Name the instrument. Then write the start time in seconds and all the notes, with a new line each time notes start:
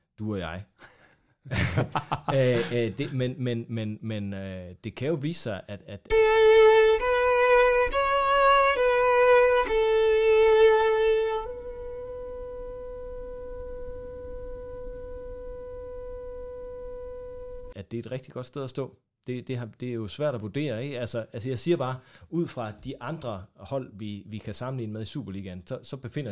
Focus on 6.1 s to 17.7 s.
violin
6.10 A4
6.99 B4
7.92 C#5
8.76 B4
9.67 A4
11.45 B4